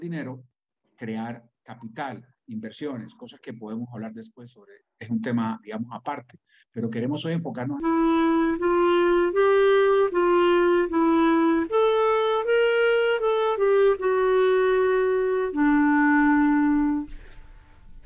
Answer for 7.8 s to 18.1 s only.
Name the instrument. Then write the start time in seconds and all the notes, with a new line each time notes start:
clarinet
7.80 E4
8.58 F4
9.32 G4
10.11 F4
10.89 E4
11.69 A4
12.44 A#4
13.20 A4
13.57 G4
13.99 F#4
15.52 D4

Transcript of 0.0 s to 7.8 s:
dinero crear capital, inversiones, cosas que podemos hablar después sobre, es un tema, digamos, aparte, pero queremos hoy enfocarnos